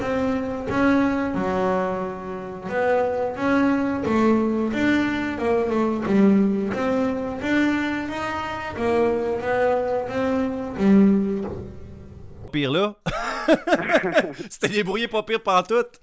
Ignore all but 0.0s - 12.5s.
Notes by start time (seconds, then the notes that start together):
0.00 C4
0.70 C#4
1.34 F#3
2.69 B3
3.36 C#4
4.05 A3
4.73 D4
5.38 A#3
5.70 A3
6.06 G3
6.73 C4
7.41 D4
8.08 D#4
8.76 A#3
9.41 B3
10.08 C4
10.77 G3